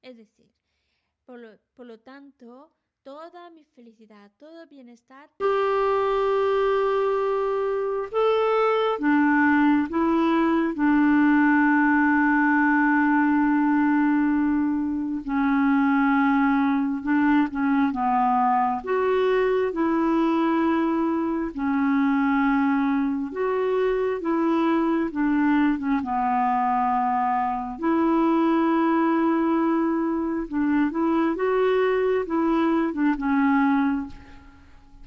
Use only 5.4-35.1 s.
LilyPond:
\new Staff \with { instrumentName = "clarinet" } { \time 4/4 \tempo 4 = 67 g'2. a'4 | d'4 e'4 d'2~ | d'2. cis'4~ | cis'4 d'8 cis'8 b4 fis'4 |
e'2 cis'2 | fis'4 e'4 d'8. cis'16 b4~ | b4 e'2. | d'8 e'8 fis'4 e'8. d'16 cis'4 | }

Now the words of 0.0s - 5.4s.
Es decir, por lo, tanto, toda mi felicidad, todo bienestar,